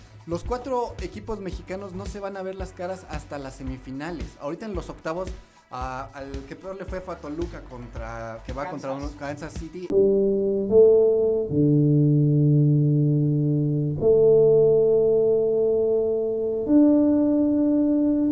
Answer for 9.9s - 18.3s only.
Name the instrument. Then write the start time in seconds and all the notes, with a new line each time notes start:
tuba
9.90 G3
10.69 A3
11.49 D3
14.00 A3
16.66 D4